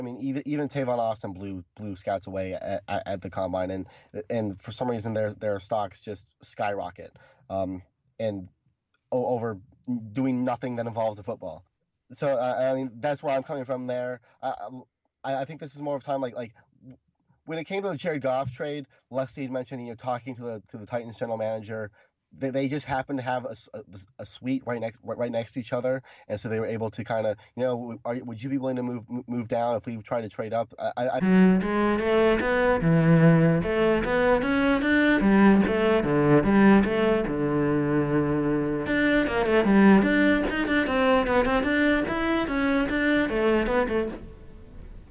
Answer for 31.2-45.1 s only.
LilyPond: \new Staff \with { instrumentName = "cello" } { \time 4/4 \tempo 4 = 149 fis4 gis4 a4 b4 | e2 a4 b4 | cis'4 d'4 g4 a4 | d4 g4 a4 d4~ |
d2. d'4 | ais8 a8 g4 d'4 dis'8 d'8 | c'4 b8 c'8 d'4 e'4 | cis'4 d'4 a4 b8 a8 | }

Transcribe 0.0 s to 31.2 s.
mean, even even Tavon Austin blew blew scouts away at, at, the combine, and and for some reason their their stocks just skyrocket, um, and over doing nothing that involves the football. So uh, I mean, that's where I'm coming from there. I, I think this is more of time like like when it came to the Jared Goff trade, Leslie mentioned you know talking to the to the Titans general manager. They, they just happened to have a, a, a, suite right next right next to each other, and so they were able to kind of you know are, would you be willing to move move down if we try to trade up? I, I